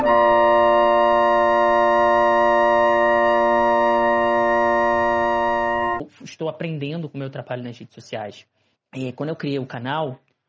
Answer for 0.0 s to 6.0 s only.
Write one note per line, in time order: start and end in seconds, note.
0.00 6.00 A#3
0.00 6.00 F4
0.00 6.00 D5
0.00 6.00 A#5